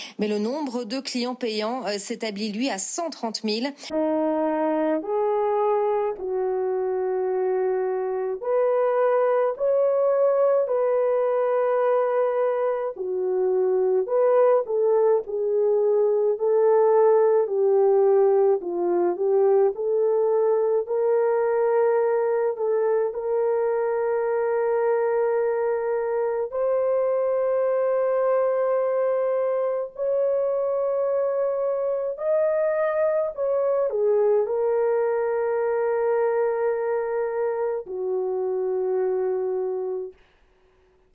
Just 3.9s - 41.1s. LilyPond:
\new Staff \with { instrumentName = "horn" } { \time 4/4 \tempo 4 = 53 dis'4 gis'4 fis'2 | b'4 cis''4 b'2 | fis'4 b'8 a'8 gis'4 a'4 | g'4 f'8 g'8 a'4 ais'4~ |
ais'8 a'8 ais'2. | c''2. cis''4~ | cis''4 dis''4 cis''8 gis'8 ais'4~ | ais'2 fis'2 | }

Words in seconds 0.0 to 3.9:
Mais le nombre de clients payants euh, s'établit lui à 130 000.